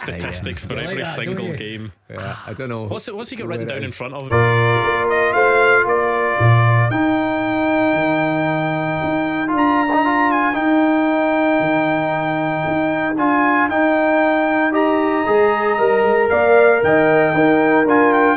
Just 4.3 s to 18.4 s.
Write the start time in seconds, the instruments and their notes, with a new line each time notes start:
4.30 tuba A#2, trombone F4, horn A#4, trumpet D5
4.83 tuba A#3
5.09 trumpet D#5
5.32 tuba A3, horn C5, trumpet F5
5.85 tuba A#3, horn A#4, trumpet D5
6.39 tuba A#2
6.90 tuba D#4, trombone D#4, trumpet G5
7.93 tuba D#3
9.03 tuba D#4
9.47 tuba D4, trombone F4
9.57 trumpet A#5
9.92 trombone D#4
10.04 trombone F4
10.31 trumpet G#5
10.53 trombone D#4, tuba D#4, trumpet G5
11.59 tuba D#3
12.67 tuba D#4
13.17 tuba D4, trombone F4, trumpet G#5
13.68 tuba D#4, trombone D#4, trumpet G5
14.70 trombone G4, horn D#5, trumpet A#5
15.26 tuba G#3, trombone G#4
15.78 tuba G3, trombone A#4
16.03 tuba G#3
16.29 tuba A#3, horn D5, trumpet F5
16.83 tuba D#3, horn D#5, trumpet G5
17.33 tuba D#4, trombone D#4, horn A#4
17.85 tuba D4, trombone F4, trumpet G#5
18.13 trumpet G5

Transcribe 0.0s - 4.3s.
statistics for You like every that, single game. Yeah, I don't know. What's it, what's he got written down in front of him?